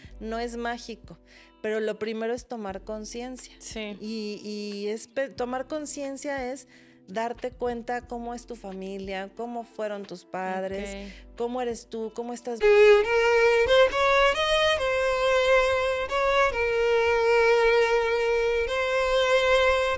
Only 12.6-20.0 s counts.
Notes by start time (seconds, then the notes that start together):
12.61 G#4
13.03 A#4
13.67 C5
13.91 C#5
14.34 D#5
14.77 C5
16.08 C#5
16.52 A#4
18.67 C5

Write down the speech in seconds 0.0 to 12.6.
no es mágico. Pero lo primero es tomar conciencia. Sí. Y, y es, tomar conciencia es darte cuenta cómo es tu familia, cómo fueron tus padres, cómo eres tú, cómo estás